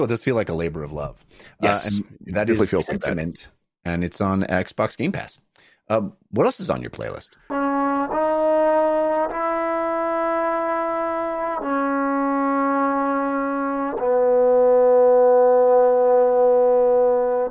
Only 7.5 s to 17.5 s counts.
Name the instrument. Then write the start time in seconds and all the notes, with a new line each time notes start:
trombone
7.50 C#4
8.11 D#4
9.29 E4
11.61 C#4
13.99 B3